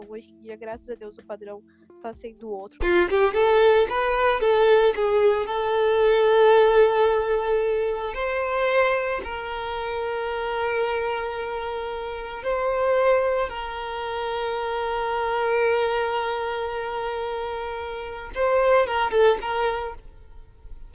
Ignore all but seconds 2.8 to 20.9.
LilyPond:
\new Staff \with { instrumentName = "violin" } { \time 4/4 \tempo 4 = 112 f'8 g'8 a'4 b'4 a'4 | gis'4 a'2.~ | a'2 c''2 | ais'1~ |
ais'2 c''2 | ais'1~ | ais'1~ | ais'4 c''4 ais'8 a'8 ais'4 | }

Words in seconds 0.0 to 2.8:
Hoje em dia, graças a Deus, o padrão está sendo outro.